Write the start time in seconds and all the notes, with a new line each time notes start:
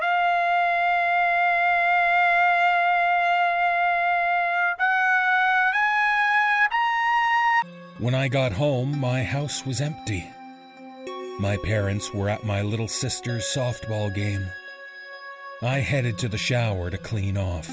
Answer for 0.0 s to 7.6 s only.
0.00 F5
4.78 F#5
5.72 G#5
6.71 A#5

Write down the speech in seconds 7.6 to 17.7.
When I got home, my house was empty. My parents were at my little sister's softball game. I headed to the shower to clean off.